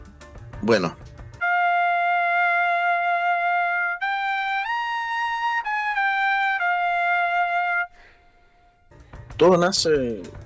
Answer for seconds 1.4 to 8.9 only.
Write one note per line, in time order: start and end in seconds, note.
1.40 4.00 F5
4.00 4.64 G5
4.64 5.62 A#5
5.64 5.94 G#5
5.94 6.59 G5
6.59 7.90 F5